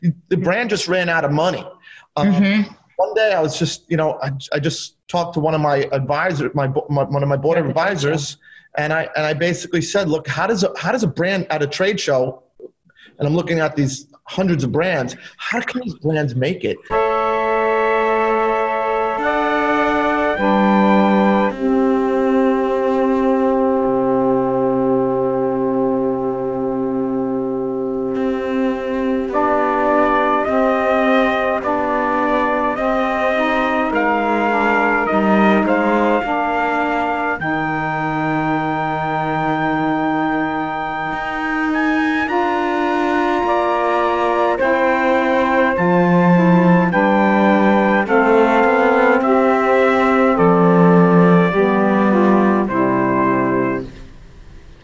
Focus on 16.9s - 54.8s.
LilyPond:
<<
  \new Staff \with { instrumentName = "trumpet" } { \time 4/4 \tempo 4 = 52 e''2 fis''4 g''4 | e''1~ | e''2~ e''8. d''4 dis''16~ | dis''8. d''4 dis''4 f''4 dis''16~ |
dis''16 f''4. g''2~ g''16~ | g''4. gis''8 ais''2 | g''4 a''4 g''4 f''4 | e''4 d''2 c''4 | }
  \new Staff \with { instrumentName = "saxophone" } { \time 4/4 cis''2 d''4 b'4 | g'1~ | g'1~ | g'2~ g'8. ais'4~ ais'16~ |
ais'16 c''8 ais'2.~ ais'16~ | ais'2. d''4 | c''2 b'4 a'4 | g'4 a'4 g'8 f'8 e'4 | }
  \new Staff \with { instrumentName = "saxophone" } { \time 4/4 a'2. d'4 | c'1~ | c'2~ c'8. d'4 c'16~ | c'8. d'4 c'8 dis'4 d'8 dis'16~ |
dis'8. d'4 dis'2~ dis'16~ | dis'2 f'2 | e'4 f'8 e'8 d'4 c'4~ | c'2 b4 g4 | }
  \new Staff \with { instrumentName = "cello" } { \time 4/4 a2 d'4 g4 | c'2 c2~ | c4.~ c16 c'4 b4 c'16~ | c'8. b4 c'4 gis4 g16~ |
g16 gis8 ais4 dis2~ dis16~ | dis4 dis'4 d'4 ais4 | c'4 f4 g4 a8 b8 | c'4 f4 g4 c4 | }
>>